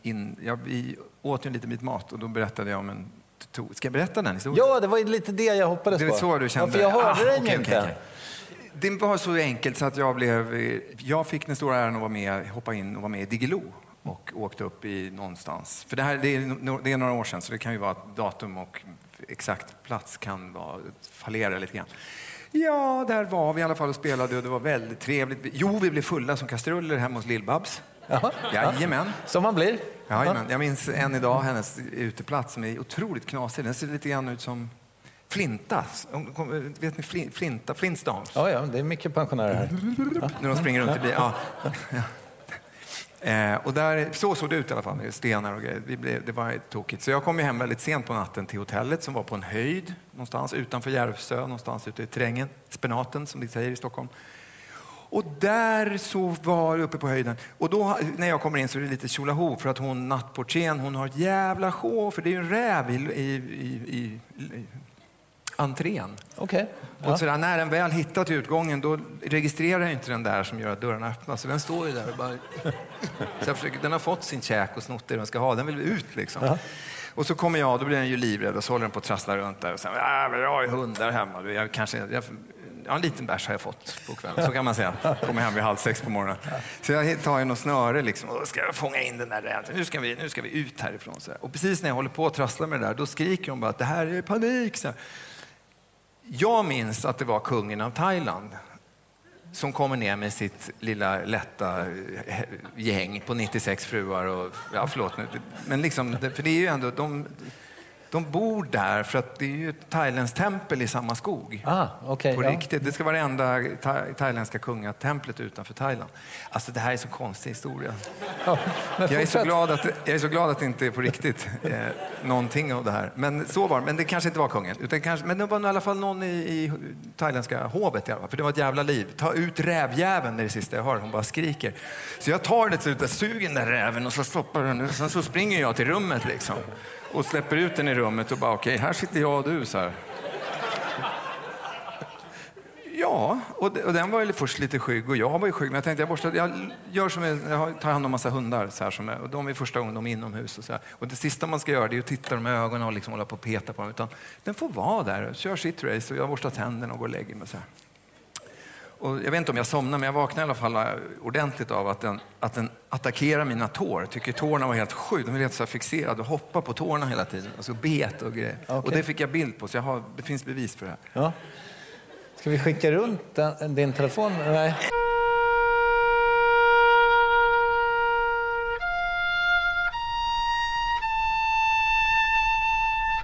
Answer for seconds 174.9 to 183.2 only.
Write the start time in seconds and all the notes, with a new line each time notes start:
174.90 A#4
178.79 F5
179.92 A#5
181.01 A5